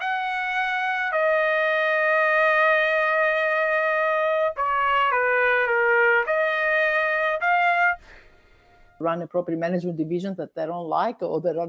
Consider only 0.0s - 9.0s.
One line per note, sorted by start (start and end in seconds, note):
0.00 1.11 F#5
1.11 4.54 D#5
4.56 5.11 C#5
5.11 5.67 B4
5.67 6.24 A#4
6.26 7.40 D#5
7.40 7.97 F5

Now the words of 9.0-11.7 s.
run a property management division that they don't like or they don't